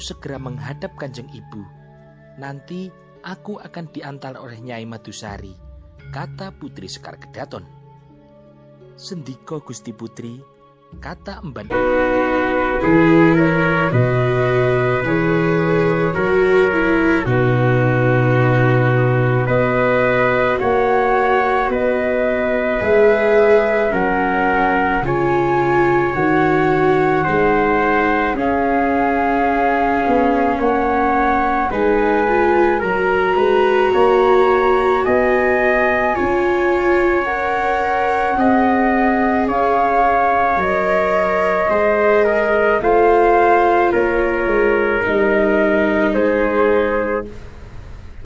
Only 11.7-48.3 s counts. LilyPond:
<<
  \new Staff \with { instrumentName = "flute" } { \time 4/4 \tempo 4 = 54 b'4. cis''8 dis''4 cis''4~ | cis''4 b'2 dis''4 | fis''4 dis''4 e''4 fis''4 | gis''4 fis''2 f''4~ |
f''4 fis''4 gis''4 ais''4~ | ais''4 gis''2 fis''4~ | fis''4 f''4 dis''2 | f''4 cis''4 dis''4 c''4 | }
  \new Staff \with { instrumentName = "trumpet" } { \time 4/4 fis'4 gis'8 ais'8 b'2 | ais'4 fis'2 b'4 | cis''4 b'2 ais'4 | cis''2 c''4 gis'4~ |
gis'4 cis''4 b'4 ais'8 b'8 | cis''4 dis''4 cis''2 | dis''4 cis''2 c''8 ais'8 | c''4 ais'2 gis'4 | }
  \new Staff \with { instrumentName = "viola" } { \time 4/4 dis'4 e'4 fis'4 gis'4 | fis'8 e'8 dis'2 fis'4~ | fis'2 gis'4 cis'4 | f'4 fis'4 dis'4 cis'4~ |
cis'2 dis'8 f'8 fis'4~ | fis'2 f'4 ais'4 | gis'2 ais'4 gis'4 | f'2 dis'2 | }
  \new Staff \with { instrumentName = "tuba" } { \time 4/4 b4 e4 b,4 e4 | fis4 b,2 b4 | ais4 b4 gis4 fis4 | cis4 dis4 gis4 cis'4~ |
cis'8 b8 ais4 gis4 fis8 gis8 | ais4 b4 cis'2 | c'4 cis'4 fis4 gis4 | a4 ais8 gis8 g4 gis4 | }
>>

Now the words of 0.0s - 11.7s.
segera menghadap kanjeng ibu. Nanti aku akan diantar oleh Nyai Madusari, kata Putri Sekar Kedaton. Sendiko Gusti Putri, kata emban